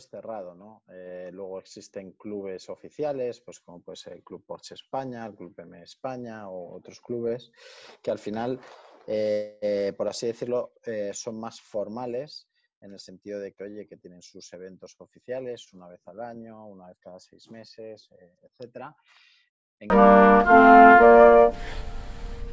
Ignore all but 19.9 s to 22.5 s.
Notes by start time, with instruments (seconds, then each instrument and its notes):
19.90 bassoon G3, clarinet A#3, oboe D4, flute A#4
20.44 bassoon A3, clarinet C4, oboe F4, flute F5
20.97 bassoon A#3, clarinet A#3, flute D5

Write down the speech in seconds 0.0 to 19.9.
es cerrado, ¿no? Eh, luego existen clubes oficiales, pues como puede ser el Club Porsche España, el Club M España o otros clubes, que al final, eh, por así decirlo, eh, son más formales en el sentido de que, oye, que tienen sus eventos oficiales una vez al año, una vez cada seis meses, eh, etcétera. En